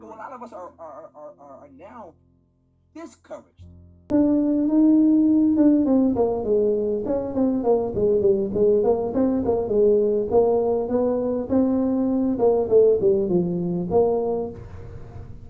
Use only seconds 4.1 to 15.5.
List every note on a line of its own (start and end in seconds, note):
4.10 4.67 D4
4.67 5.56 D#4
5.56 5.85 D4
5.85 6.15 C4
6.15 6.44 A#3
6.44 7.03 G#3
7.05 7.34 C#4
7.34 7.63 C4
7.63 7.93 A#3
7.95 8.21 G#3
8.21 8.50 G3
8.53 8.83 G#3
8.83 9.13 A#3
9.14 9.43 C4
9.45 9.68 A#3
9.68 10.27 G#3
10.30 10.88 A#3
10.88 11.48 B3
11.49 12.38 C4
12.38 12.68 A#3
12.69 12.98 A3
13.00 13.28 G3
13.28 13.87 F3
13.90 14.50 A#3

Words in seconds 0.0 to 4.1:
So a lot of us are are, are, are, are now discouraged,